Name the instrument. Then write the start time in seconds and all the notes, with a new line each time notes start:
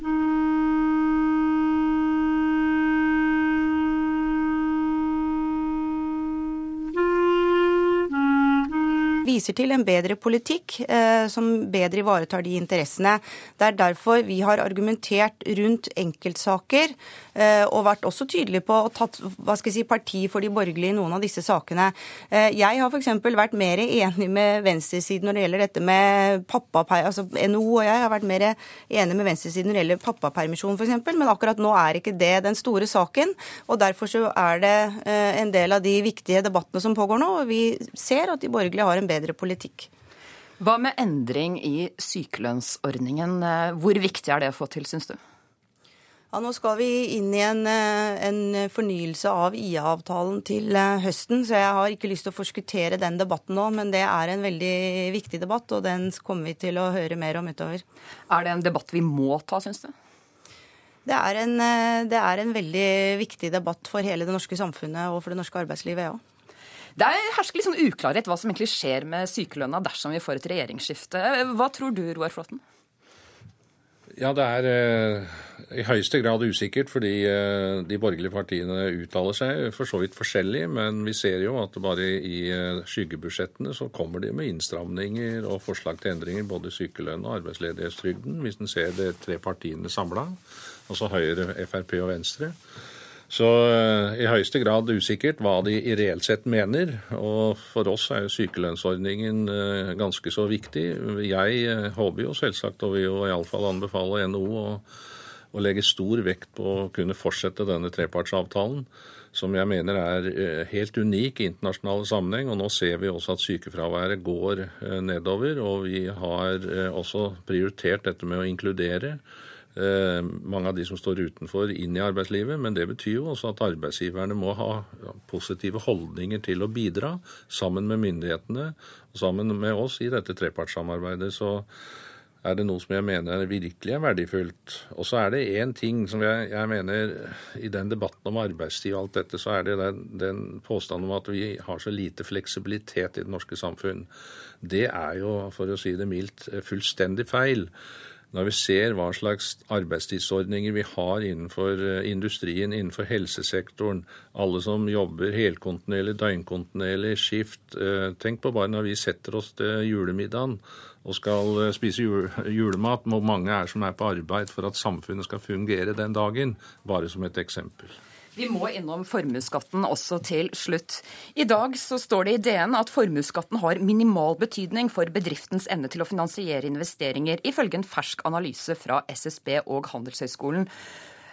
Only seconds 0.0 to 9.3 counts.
clarinet
0.00 D#4
6.93 F4
8.09 C#4
8.67 D#4